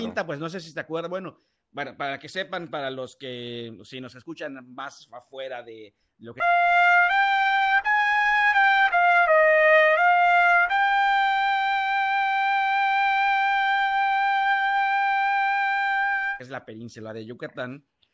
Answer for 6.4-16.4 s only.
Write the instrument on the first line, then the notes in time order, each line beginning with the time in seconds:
trumpet
6.40 F5
7.09 G5
7.84 G#5
8.54 G5
8.91 F5
9.27 D#5
9.96 F5
10.69 G5